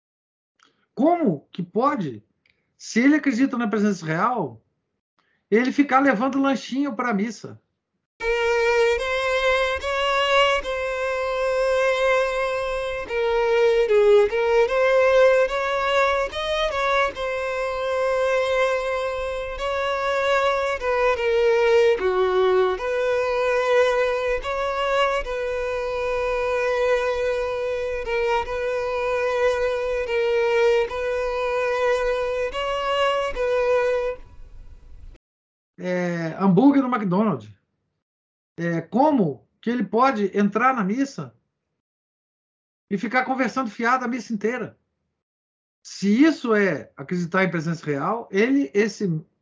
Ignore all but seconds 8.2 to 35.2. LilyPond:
\new Staff \with { instrumentName = "violin" } { \time 4/4 \tempo 4 = 74 ais'4 c''4 cis''4 c''4~ | c''2 ais'4 gis'8 ais'8 | c''4 cis''4 dis''8 cis''8 c''4~ | c''2 cis''4. b'8 |
ais'4 fis'4 b'2 | cis''4 b'2.~ | b'8 ais'8 b'2 ais'4 | b'2 cis''4 b'4 | }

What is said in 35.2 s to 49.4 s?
é, hambúrguer no McDonald's. É, como que ele pode entrar na missa e ficar conversando fiado a missa inteira? Se isso é acreditar em presença real, ele, esse,